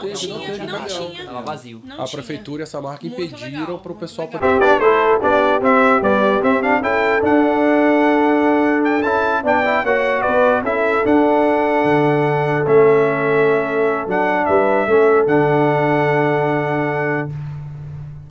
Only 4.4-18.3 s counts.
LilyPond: <<
  \new Staff \with { instrumentName = "trumpet" } { \time 4/4 \tempo 4 = 149 e''8 d''8 c''4 d''4 e''4 | d''4 e''8 f''8 g''4 fis''4~ | fis''2. g''8 a''8~ | a''8 g''4 fis''4 d''4 e''8~ |
e''8 fis''2.~ fis''8~ | fis''8 e''2.~ e''8 | fis''4 e''2 fis''4~ | fis''1 | }
  \new Staff \with { instrumentName = "horn" } { \time 4/4 g'4 a'4 g'2~ | g'2 a'2~ | a'1~ | a'8 d''4 cis''4 b'4 a'8~ |
a'1~ | a'1~ | a'4 b'4 a'2~ | a'1 | }
  \new Staff \with { instrumentName = "trombone" } { \time 4/4 c'8 d'8 e'4 d'4 c'4 | g4 c'8 d'8 e'4 d'4~ | d'2.~ d'8 e'8~ | e'8 d'8 e'8 fis'2 e'8~ |
e'8 d'2.~ d'8~ | d'8 cis'2.~ cis'8 | d'2 cis'4 d'4~ | d'1 | }
  \new Staff \with { instrumentName = "tuba" } { \time 4/4 c'8 b8 a4 b4 c'4 | b4 c'4 cis'4 d'4~ | d'2.~ d'8 cis'8~ | cis'8 b4 ais4 b4 cis'8~ |
cis'8 d'2 d4.~ | d8 a2.~ a8 | fis4 g4 a4 d4~ | d1 | }
>>